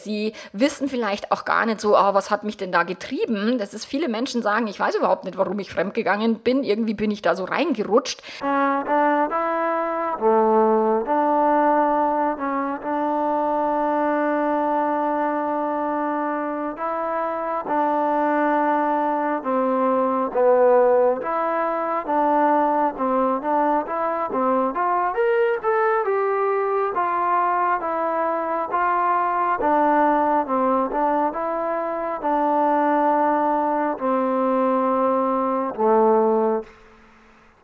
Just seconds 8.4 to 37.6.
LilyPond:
\new Staff \with { instrumentName = "trombone" } { \time 4/4 \tempo 4 = 68 cis'8 d'8 e'4 a4 d'4~ | d'8 cis'8 d'2.~ | d'4. e'4 d'4.~ | d'8 c'4 b4 e'4 d'8~ |
d'8 c'8 d'8 e'8 c'8 f'8 ais'8 a'8 | g'4 f'4 e'4 f'4 | d'4 c'8 d'8 e'4 d'4~ | d'4 c'2 a4 | }